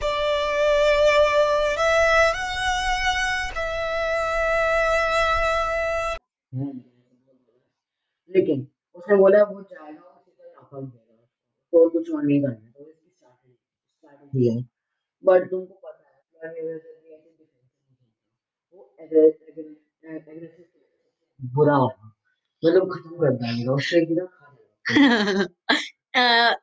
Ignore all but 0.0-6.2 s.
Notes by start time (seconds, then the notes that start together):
0.01 D5
1.76 E5
2.33 F#5
3.55 E5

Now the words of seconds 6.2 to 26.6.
है, लेकिन उसने बोला वो जाएगा वो सीधा नॉकआउट देगा। उसको और कुछ और नहीं करना है तो इसकी स्ट्रैटेजी है। बट तुमको पता है वो एग्रेसिव बुरा मतलब खत्म कर देगा उससे एकदम uh,